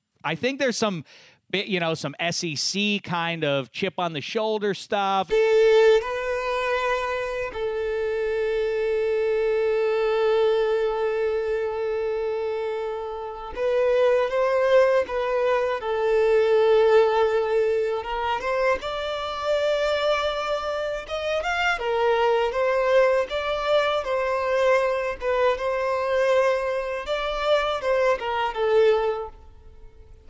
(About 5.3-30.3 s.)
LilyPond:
\new Staff \with { instrumentName = "violin" } { \time 4/4 \tempo 4 = 80 a'4 b'2 a'4~ | a'1~ | a'2. b'4 | c''4 b'4 a'2~ |
a'4 ais'8 c''8 d''2~ | d''4 dis''8 f''8 ais'4 c''4 | d''4 c''4. b'8 c''4~ | c''4 d''4 c''8 ais'8 a'4 | }